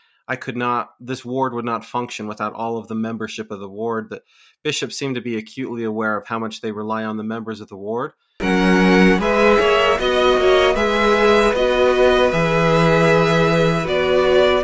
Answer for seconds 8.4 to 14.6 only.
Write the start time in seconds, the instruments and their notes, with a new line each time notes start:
8.40 cello F#3, viola C#4, violin A#4 F#5
9.18 cello G#3, viola G#4, violin B4 E5
9.59 cello A#3, violin C#5
9.98 cello B3, viola F#4, violin D#5
10.37 cello A#3, violin C#5
10.74 cello G#3, viola G#4, violin B4 E5
11.53 cello B3, viola F#4, violin D#5
12.31 cello E3, viola G#4, violin E5
13.84 cello B3, viola F#4, violin D5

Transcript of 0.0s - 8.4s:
"I could not. This ward would not function without all of the membership of the ward." That bishops seem to be acutely aware of how much they rely on the members of the ward.